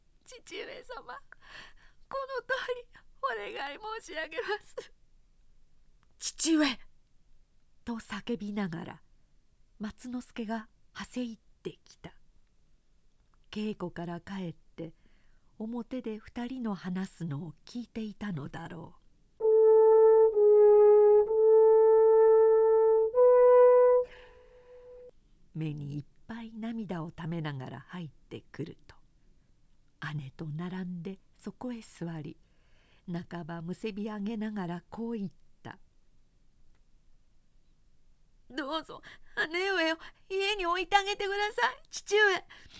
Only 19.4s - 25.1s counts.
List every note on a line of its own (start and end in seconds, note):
19.40 20.32 A4
20.32 21.26 G#4
21.26 23.13 A4
23.13 24.07 B4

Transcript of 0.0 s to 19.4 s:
父上様。この通りお願い申し上げます。父上と叫びながら松之助がはせ入ってきた。稽古から帰って表で二人の話すのを聞いていたのだろ